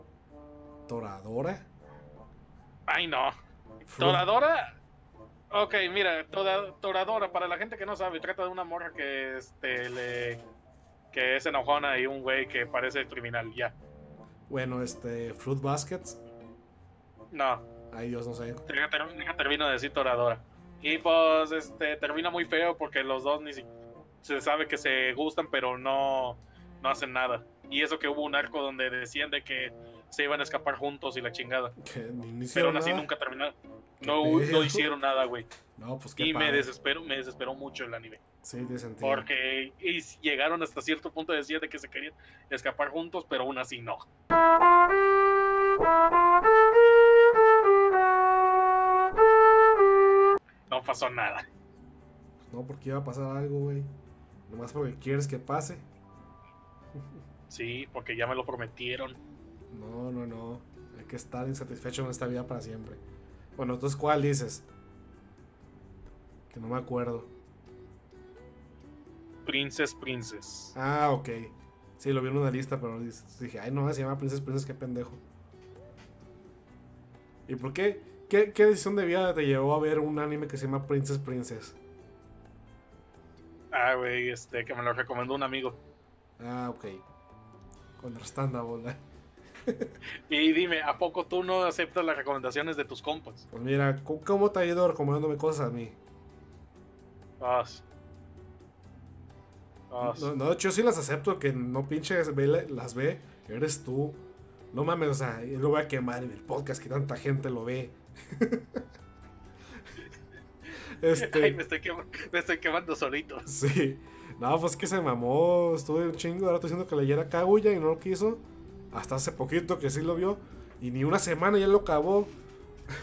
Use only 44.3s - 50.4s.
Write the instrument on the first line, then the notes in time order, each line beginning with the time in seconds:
trombone
44.30 E4
44.60 F4
44.88 G4
45.82 E4
46.12 F4
46.43 A4
46.72 A#4
47.34 A4
47.63 G4
47.92 F#4
49.17 A4
49.76 G4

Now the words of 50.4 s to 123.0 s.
No pasó nada. No, porque iba a pasar algo, güey. Nomás porque quieres que pase. Sí, porque ya me lo prometieron. No, no, no. Hay que estar insatisfecho en esta vida para siempre. Bueno, entonces, ¿cuál dices? Que no me acuerdo. Princess, Princess. Ah, ok. Sí, lo vi en una lista, pero dije, ay, no, se llama Princess Princess, qué pendejo. ¿Y por qué? ¿Qué, qué decisión de vida te llevó a ver un anime que se llama Princess Princess? Ah, güey, este, que me lo recomendó un amigo. Ah, ok. Understandable. Y dime, ¿a poco tú no aceptas las recomendaciones de tus compas? Pues mira, ¿cómo- ¿cómo te ha ido recomendándome cosas a mí? Ah, ah, No, no, yo sí las acepto, que no pinches ve- las ve, eres tú. No mames, o sea, yo lo voy a quemar en el podcast que tanta gente lo ve. Ay, este, me, estoy quema- me estoy quemando solito. sí. No, pues que se mamó, estuve un chingo, ahora estoy diciendo que leyera Kaguya y no lo quiso. Hasta hace poquito que sí lo vio. Y ni una semana ya lo acabó.